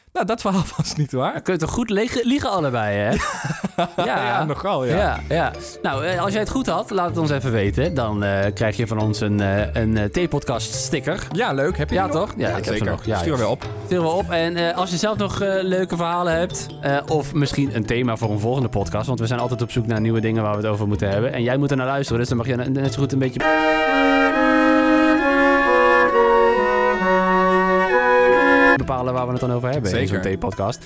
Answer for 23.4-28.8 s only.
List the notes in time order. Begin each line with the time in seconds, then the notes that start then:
23.40 D#4 A#4 D#5 G5
23.86 C#4
24.30 C4 D#4 G#5
25.18 C#4 F4 C#5
25.64 B3
26.08 A#3 F#4 A#5
26.50 G#3 B4
26.98 F#3 C#5
27.89 B3 B4 G#5
28.34 C#4 F4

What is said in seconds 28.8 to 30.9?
bepalen waar we het dan over hebben in Zeker. zo'n T-podcast.